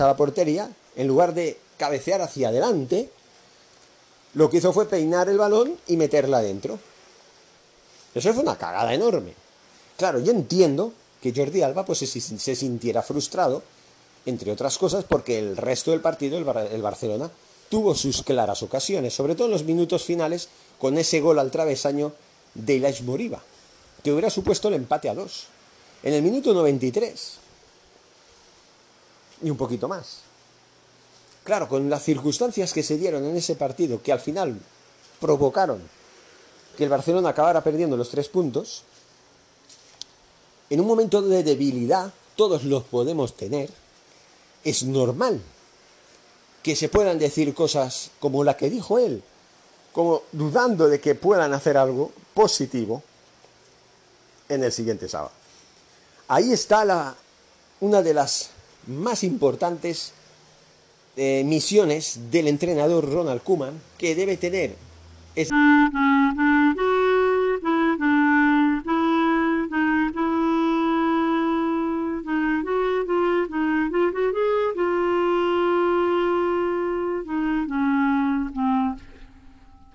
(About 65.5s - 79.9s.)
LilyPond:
\new Staff \with { instrumentName = "clarinet" } { \time 4/4 \tempo 4 = 143 d'4 cis'4 d'4 fis'4~ | fis'4 e'4 d'2 | e'2 dis'4 e'4~ | e'1 |
dis'4 fis'4 f'4 dis'4 | f'8 fis'8 gis'4 f'2~ | f'1 | dis'4 cis'2 c'4 | }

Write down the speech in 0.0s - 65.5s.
a la portería, en lugar de cabecear hacia adelante, lo que hizo fue peinar el balón y meterla adentro. Eso fue una cagada enorme. Claro, yo entiendo que Jordi Alba pues, se, sintiera frustrado, entre otras cosas, porque el resto del partido, el, Barcelona, tuvo sus claras ocasiones, sobre todo en los minutos finales, con ese gol al travesaño de Ilaix Moriba, que hubiera supuesto el empate a dos. En el minuto 93. Y un poquito más. Claro, con las circunstancias que se dieron en ese partido, que al final provocaron que el Barcelona acabara perdiendo los tres puntos, en un momento de debilidad, todos los podemos tener, es normal que se puedan decir cosas como la que dijo él, como dudando de que puedan hacer algo positivo en el siguiente sábado. Ahí está la, una de las más importantes eh, misiones del entrenador Ronald Kuman que debe tener. Es